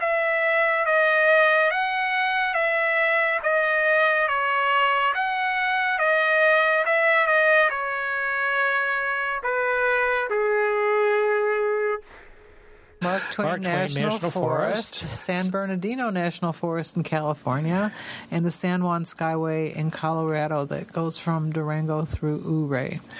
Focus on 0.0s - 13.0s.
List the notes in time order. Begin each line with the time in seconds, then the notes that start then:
0.00 E5
0.85 D#5
1.71 F#5
2.54 E5
3.42 D#5
4.28 C#5
5.14 F#5
5.98 D#5
6.85 E5
7.26 D#5
7.69 C#5
9.43 B4
10.30 G#4